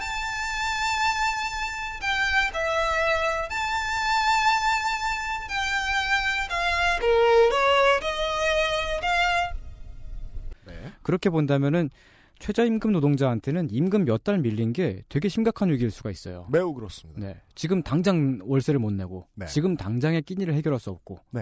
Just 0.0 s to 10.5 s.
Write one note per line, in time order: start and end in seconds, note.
0.00 2.00 A5
2.00 2.50 G5
2.53 3.49 E5
3.49 5.48 A5
5.48 6.48 G5
6.49 6.99 F5
7.01 7.50 A#4
7.50 8.00 C#5
8.01 9.01 D#5
9.02 9.52 F5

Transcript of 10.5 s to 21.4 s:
네. 그렇게 본다면은 최저임금 노동자한테는 임금 몇 달 밀린 게 되게 심각한 위기일 수가 있어요. 매우 그렇습니다. 네. 지금 당장 월세를 못 내고 네. 지금 당장의 끼니를 해결할 수 없고 네.